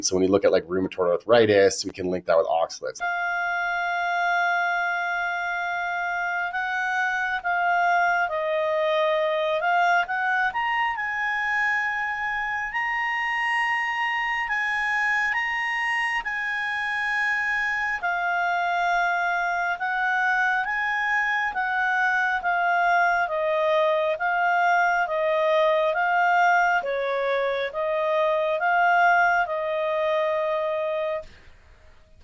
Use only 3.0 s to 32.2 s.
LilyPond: \new Staff \with { instrumentName = "clarinet" } { \time 4/4 \tempo 4 = 68 f''1 | fis''4 f''4 dis''4. f''8 | fis''8 ais''8 gis''2 ais''4~ | ais''4 gis''4 ais''4 gis''4~ |
gis''4 f''2 fis''4 | gis''4 fis''4 f''4 dis''4 | f''4 dis''4 f''4 cis''4 | dis''4 f''4 dis''2 | }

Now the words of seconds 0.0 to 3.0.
So when you look at like rheumatoid arthritis, we can link that with oxalates.